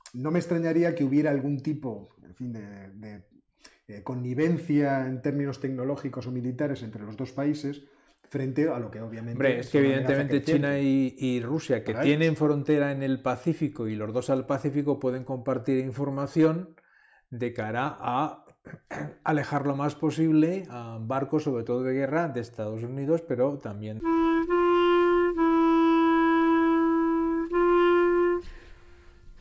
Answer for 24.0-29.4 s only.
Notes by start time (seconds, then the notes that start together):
24.00 E4
24.46 F4
25.33 E4
27.50 F4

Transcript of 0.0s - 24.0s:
no me extrañaría que hubiera algún tipo, en fin, de, eh, connivencia en términos tecnológicos o militares entre los dos países frente a lo que obviamente... Hombre, es que evidentemente China y, Rusia, que tienen frontera en el Pacífico y los dos al Pacífico pueden compartir información de cara a alejar lo más posible a barcos, sobre todo de guerra, de Estados Unidos, pero también